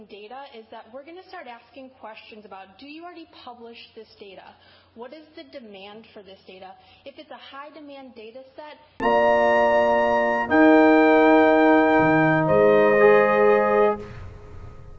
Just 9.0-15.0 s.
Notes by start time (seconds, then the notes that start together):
9.00 A#3 F4 D5 A#5
10.48 D#4 A#4 G5
11.99 D#3
12.45 G#3 C5 D#5
12.99 G#4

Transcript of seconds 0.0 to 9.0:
data is that we're going to start asking questions about do you already publish this data? What is the demand for this data? If it's a high demand data set,